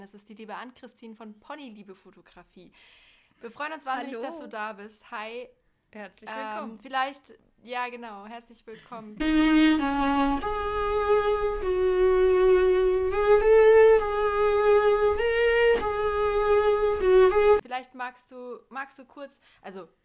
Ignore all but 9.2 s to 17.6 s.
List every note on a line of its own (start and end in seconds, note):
9.20 9.79 D#4
9.79 10.39 C#4
10.41 11.61 G#4
11.62 13.12 F#4
13.12 13.41 G#4
13.41 13.99 A4
13.99 15.18 G#4
15.18 15.78 A#4
15.80 17.00 G#4
17.01 17.31 F#4
17.31 17.59 G#4